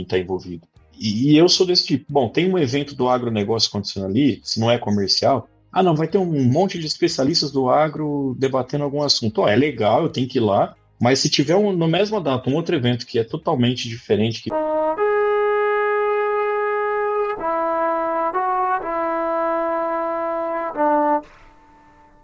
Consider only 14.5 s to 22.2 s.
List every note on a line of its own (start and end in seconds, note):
14.50 14.97 D#4
14.97 17.37 G#4
17.39 18.33 E4
18.33 18.81 F#4
18.81 20.73 E4
20.74 21.22 D4